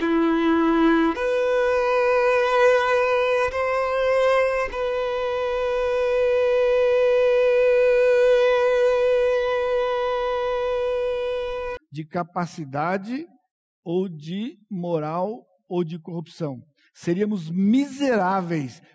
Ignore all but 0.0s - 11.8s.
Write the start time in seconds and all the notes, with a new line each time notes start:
0.00 E4
1.15 B4
3.51 C5
4.71 B4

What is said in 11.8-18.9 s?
de capacidade ou de moral ou de corrupção. Seríamos miseráveis,